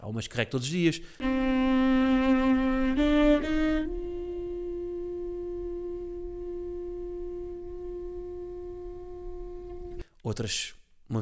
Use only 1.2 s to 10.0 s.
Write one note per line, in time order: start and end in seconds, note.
1.20 2.96 C4
2.96 3.41 D4
3.42 3.86 D#4
3.86 10.02 F4